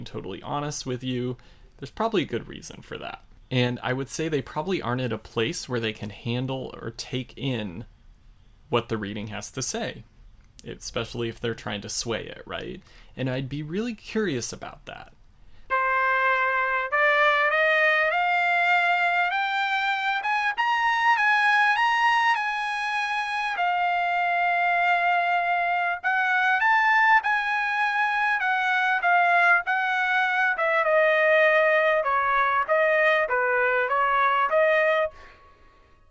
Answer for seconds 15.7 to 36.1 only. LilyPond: \new Staff \with { instrumentName = "trumpet" } { \time 4/4 \tempo 4 = 99 c''2 d''4 dis''4 | f''2 g''4. gis''8 | ais''4 gis''4 ais''4 gis''4~ | gis''4 f''2.~ |
f''4 fis''4 a''4 gis''4~ | gis''4 fis''4 f''4 fis''4~ | fis''8 e''8 dis''2 cis''4 | dis''4 b'4 cis''4 dis''4 | }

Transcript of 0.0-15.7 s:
totally honest with you, there's probably a good reason for that. And I would say they probably aren't at a place where they can handle or take in what the reading has to say, especially if they're trying to sway it, right? And I'd be really curious about that.